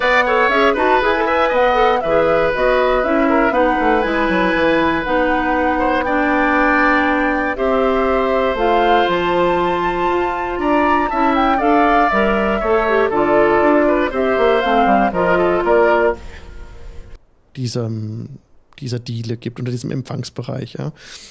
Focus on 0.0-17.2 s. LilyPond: <<
  \new Staff \with { instrumentName = "flute" } { \time 4/4 \tempo 4 = 119 fis''4 e''8 a''8 gis''4 fis''4 | e''4 dis''4 e''4 fis''4 | gis''2 fis''2 | g''2. e''4~ |
e''4 f''4 a''2~ | a''4 ais''4 a''8 g''8 f''4 | e''2 d''2 | e''4 f''4 dis''4 d''4 | }
  \new Staff \with { instrumentName = "oboe" } { \time 4/4 d''8 cis''4 b'4 e''8 dis''4 | b'2~ b'8 ais'8 b'4~ | b'2.~ b'8 c''8 | d''2. c''4~ |
c''1~ | c''4 d''4 e''4 d''4~ | d''4 cis''4 a'4. b'8 | c''2 ais'8 a'8 ais'4 | }
  \new Staff \with { instrumentName = "clarinet" } { \time 4/4 b'8 a'8 gis'8 fis'8 gis'16 a'16 b'4 a'8 | gis'4 fis'4 e'4 dis'4 | e'2 dis'2 | d'2. g'4~ |
g'4 f'2.~ | f'2 e'4 a'4 | ais'4 a'8 g'8 f'2 | g'4 c'4 f'2 | }
  \new Staff \with { instrumentName = "bassoon" } { \time 4/4 b4 cis'8 dis'8 e'4 b4 | e4 b4 cis'4 b8 a8 | gis8 fis8 e4 b2~ | b2. c'4~ |
c'4 a4 f2 | f'4 d'4 cis'4 d'4 | g4 a4 d4 d'4 | c'8 ais8 a8 g8 f4 ais4 | }
>>